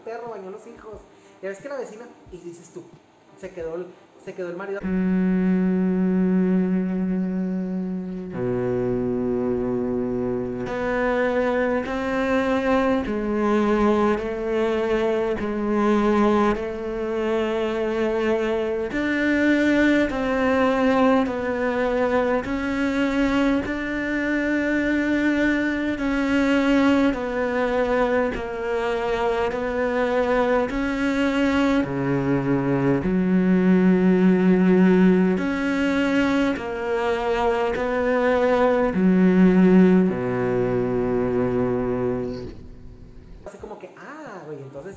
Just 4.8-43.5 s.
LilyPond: \new Staff \with { instrumentName = "cello" } { \time 4/4 \tempo 4 = 51 fis2. b,4~ | b,4 b4 c'4 gis4 | a4 gis4 a2 | d'4 c'4 b4 cis'4 |
d'2 cis'4 b4 | ais4 b4 cis'4 cis4 | fis2 cis'4 ais4 | b4 fis4 b,2 | }